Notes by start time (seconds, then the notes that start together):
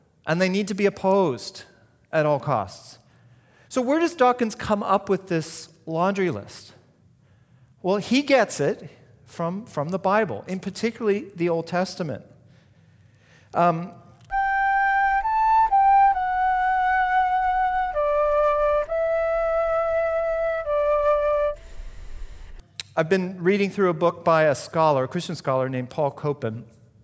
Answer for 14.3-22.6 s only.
14.30 G5
15.23 A5
15.70 G5
16.13 F#5
17.93 D5
18.87 E5
20.64 D5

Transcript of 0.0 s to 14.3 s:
and they need to be opposed at all costs. So, where does Dawkins come up with this laundry list? Well, he gets it from, from the Bible, in particularly the Old Testament. Um,